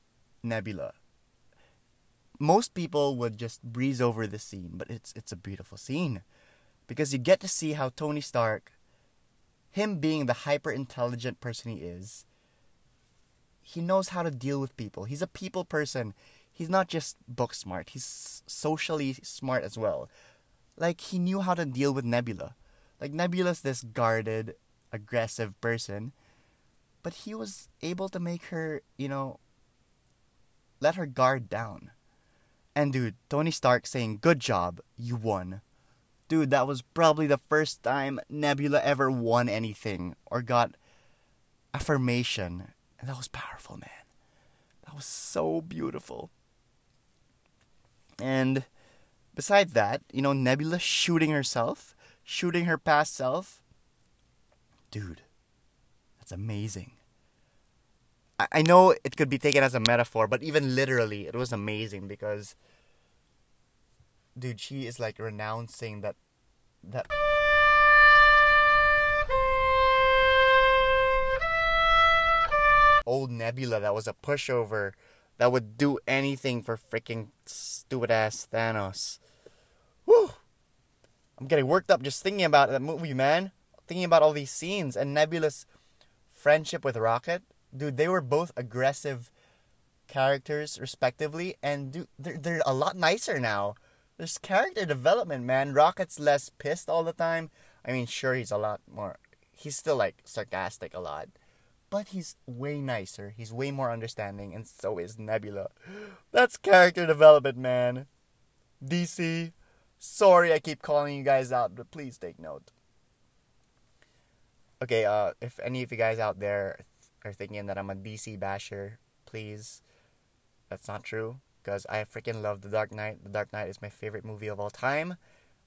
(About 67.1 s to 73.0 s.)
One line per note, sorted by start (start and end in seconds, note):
67.10 69.24 D5
69.29 71.40 C5
71.40 72.47 E5
72.50 73.02 D5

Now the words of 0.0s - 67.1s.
Nebula. Most people would just breeze over the scene, but it's it's a beautiful scene because you get to see how Tony Stark him being the hyper intelligent person he is, he knows how to deal with people. He's a people person he's not just book smart, he's socially smart as well. Like, he knew how to deal with Nebula. Like, Nebula's this guarded, aggressive person, but he was able to make her, you know, let her guard down. And dude, Tony Stark saying, Good job, you won. Dude, that was probably the first time Nebula ever won anything or got affirmation. And that was powerful, man. That was so beautiful. And besides that, you know, Nebula shooting herself, shooting her past self. Dude, that's amazing. I, know it could be taken as a metaphor, but even literally, it was amazing because, dude, she is like renouncing that that